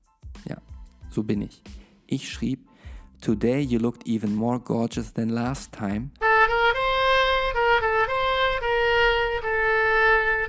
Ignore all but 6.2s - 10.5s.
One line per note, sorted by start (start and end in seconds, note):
6.21 6.48 A4
6.48 6.74 A#4
6.74 7.54 C5
7.54 7.81 A#4
7.81 8.07 A4
8.07 8.61 C5
8.61 9.41 A#4
9.42 10.48 A4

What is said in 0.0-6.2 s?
ja, so bin ich. Ich schrieb, Today you looked even more gorgeous than last time.